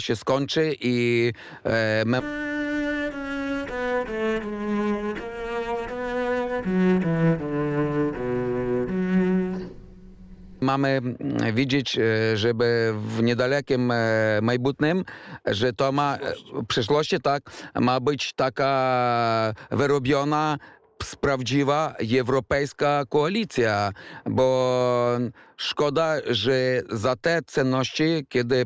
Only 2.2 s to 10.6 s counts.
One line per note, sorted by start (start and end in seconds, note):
2.20 3.12 D4
3.12 3.67 C#4
3.69 4.06 B3
4.06 4.41 A3
4.41 5.15 G#3
5.18 5.89 A#3
5.89 6.63 B3
6.64 7.01 F#3
7.03 7.39 E3
7.39 8.13 D3
8.15 8.87 B2
8.87 9.61 F#3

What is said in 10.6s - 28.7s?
mamy widzieć, e, żeby w niedalekim e, majbutnym, że to ma e, w przyszłości tak, ma być taka wyrobiona, prawdziwa europejska koalicja, bo szkoda, że za te cenności, kiedy